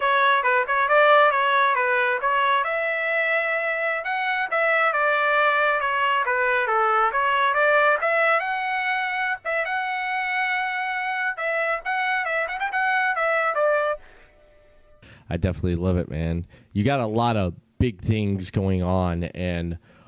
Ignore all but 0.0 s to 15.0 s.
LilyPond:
\new Staff \with { instrumentName = "trumpet" } { \time 4/4 \tempo 4 = 137 cis''4 b'8 cis''8 d''4 cis''4 | b'4 cis''4 e''2~ | e''4~ e''16 fis''4 e''4 d''8.~ | d''4~ d''16 cis''4 b'4 a'8.~ |
a'16 cis''4 d''4 e''4 fis''8.~ | fis''4. e''8 fis''2~ | fis''2 e''4 fis''4 | e''8 fis''16 g''16 fis''4 e''4 d''4 | }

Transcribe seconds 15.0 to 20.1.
I definitely love it, man. You got a lot of big things going on and